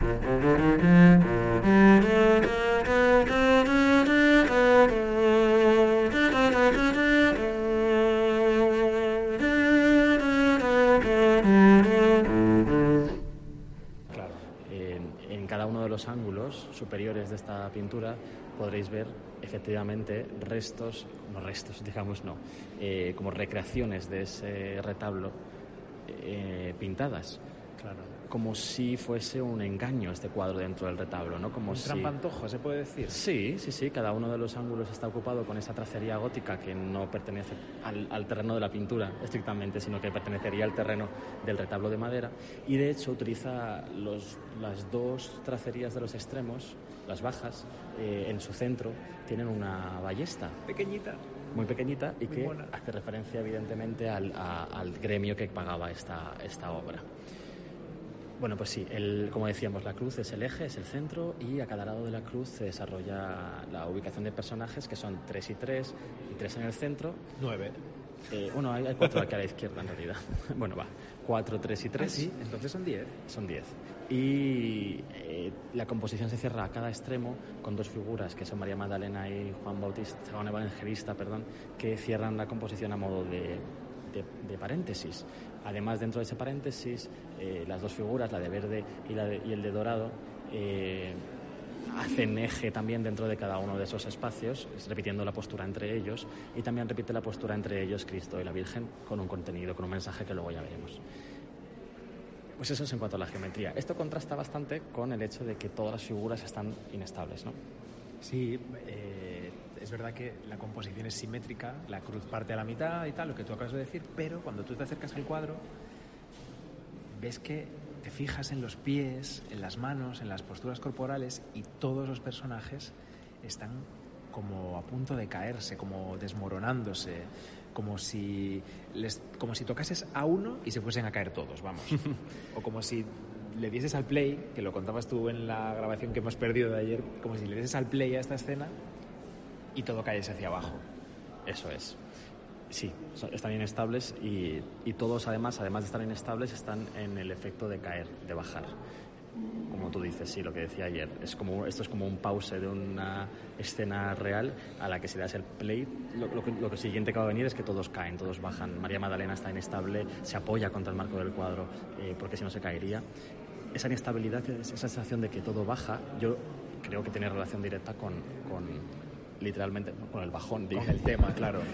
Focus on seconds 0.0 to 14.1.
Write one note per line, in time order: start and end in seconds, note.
0.01 0.21 A#2
0.24 0.42 C3
0.42 0.58 D3
0.58 0.79 D#3
0.81 1.22 F3
1.23 1.63 A#2
1.63 2.02 G3
2.02 2.43 A3
2.44 2.85 A#3
2.86 3.26 B3
3.28 3.66 C4
3.66 4.06 C#4
4.06 4.47 D4
4.48 4.89 B3
4.89 6.11 A3
6.12 6.32 D4
6.32 6.52 C4
6.53 6.73 B3
6.75 6.94 C#4
6.94 7.35 D4
7.36 9.39 A3
9.39 10.20 D4
10.20 10.60 C#4
10.60 11.01 B3
11.03 11.43 A3
11.43 11.83 G3
11.83 12.24 A3
12.27 12.66 A2
12.66 13.07 D3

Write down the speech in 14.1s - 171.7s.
Claro. En, en, cada uno de los ángulos superiores de esta pintura podréis ver efectivamente restos, no restos, digamos no, eh, como recreaciones de ese retablo eh, pintadas. Claro. Como si fuese un engaño este cuadro dentro del retablo, ¿no? Como un si... trampantojo, se puede decir. Sí, sí, sí. Cada uno de los ángulos está ocupado con esa tracería gótica que no pertenece al, al, terreno de la pintura estrictamente, sino que pertenecería al terreno del retablo de madera. Y de hecho utiliza los, las dos tracerías de los extremos, las bajas, eh, en su centro tienen una ballesta. Pequeñita muy pequeñita y muy que buena. hace referencia evidentemente al, a, al, gremio que pagaba esta, esta obra. Bueno, pues sí, el, como decíamos, la cruz es el eje, es el centro y a cada lado de la cruz se desarrolla la ubicación de personajes que son tres y tres y tres en el centro. Nueve. Eh, bueno, hay, hay cuatro aquí a la izquierda en realidad. Bueno, va, cuatro, tres y tres. Ah, sí, entonces son diez. Son diez. Y eh, la composición se cierra a cada extremo con dos figuras que son María Magdalena y Juan Bautista, Juan Evangelista, perdón, que cierran la composición a modo de, de, paréntesis. Además, dentro de ese paréntesis, eh, las dos figuras, la de verde y, la de- y el de dorado, eh, hacen eje también dentro de cada uno de esos espacios, repitiendo la postura entre ellos y también repite la postura entre ellos Cristo y la Virgen con un contenido, con un mensaje que luego ya veremos. Pues eso es en cuanto a la geometría. Esto contrasta bastante con el hecho de que todas las figuras están inestables, ¿no? Sí, eh, es verdad que la composición es simétrica, la cruz parte a la mitad y tal, lo que tú acabas de decir, pero cuando tú te acercas al cuadro, ves que te fijas en los pies, en las manos, en las posturas corporales y todos los personajes están como a punto de caerse, como desmoronándose, como si les, como si tocases a uno y se fuesen a caer todos, vamos. o como si le dieses al play, que lo contabas tú en la grabación que hemos perdido de ayer, como si le dieses al play a esta escena y todo cayese hacia abajo. Eso es. Sí, están inestables y, y todos además, además de estar inestables, están en el efecto de caer, de bajar. Como tú dices, sí, lo que decía ayer. Es como, esto es como un pause de una escena real a la que si das el play, lo, lo lo siguiente que va a venir es que todos caen, todos bajan. María Magdalena está inestable, se apoya contra el marco del cuadro eh, porque si no se caería. Esa inestabilidad, esa sensación de que todo baja, yo creo que tiene relación directa con, con literalmente, con el bajón, dije. el tema, claro.